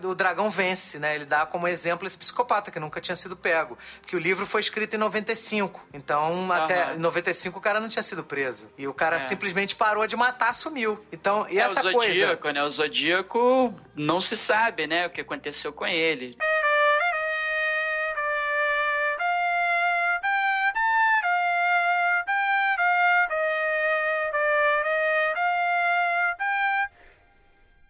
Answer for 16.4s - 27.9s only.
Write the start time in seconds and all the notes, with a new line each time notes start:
16.40 D#5
16.62 D5
17.00 F5
17.12 D#5
18.15 D5
19.18 F5
20.22 G5
20.74 A5
21.22 F5
22.26 G5
22.77 F5
23.29 D#5
24.32 D5
24.83 D#5
25.35 F5
26.39 G5